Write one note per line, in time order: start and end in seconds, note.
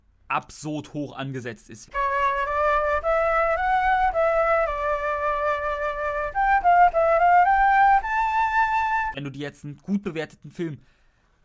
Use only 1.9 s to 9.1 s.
1.93 2.46 C#5
2.46 3.01 D5
3.02 3.56 E5
3.56 4.12 F#5
4.12 4.66 E5
4.66 6.32 D5
6.34 6.61 G5
6.62 6.90 F5
6.93 7.19 E5
7.19 7.44 F5
7.44 8.00 G5
8.02 9.13 A5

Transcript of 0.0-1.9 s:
absurd hoch angesetzt ist.